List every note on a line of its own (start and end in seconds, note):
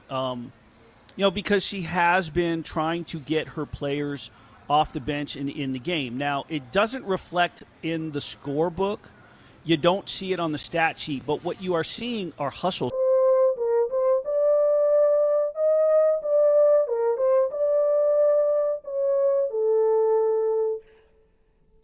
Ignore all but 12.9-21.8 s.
12.90 13.56 C5
13.56 13.89 A#4
13.90 14.22 C5
14.24 15.55 D5
15.55 16.21 D#5
16.22 16.87 D5
16.87 17.17 A#4
17.17 17.50 C5
17.51 18.83 D5
18.84 19.50 C#5
19.50 20.82 A4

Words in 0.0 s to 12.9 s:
Um, you know, because she has been trying to get her players off the bench and in the game. Now it doesn't reflect in the scorebook. You don't see it on the stat sheet, but what you are seeing are hustle